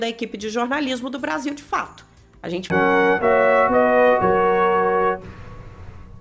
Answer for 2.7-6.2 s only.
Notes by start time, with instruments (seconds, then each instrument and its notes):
2.70 tuba F#3, trombone C#4, horn A#4, trumpet F#5
3.20 tuba A#3, trombone F#4, horn C#5, trumpet E5
3.68 tuba B3, horn B4, trumpet D#5
4.20 tuba F#3, horn A#4, trumpet C#5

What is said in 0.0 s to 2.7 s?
da equipe de jornalismo do Brasil de Fato. A gente